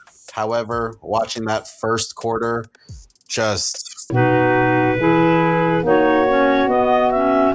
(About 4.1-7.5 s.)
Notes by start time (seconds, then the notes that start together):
4.10 B2 D#4 F#4 B4
4.98 E3 E4 G#4
5.82 A#3 D#4 F#4 C#5
6.28 C#4
6.66 B3 D#5
7.11 C#4 E5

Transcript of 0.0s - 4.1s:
However, watching that first quarter, just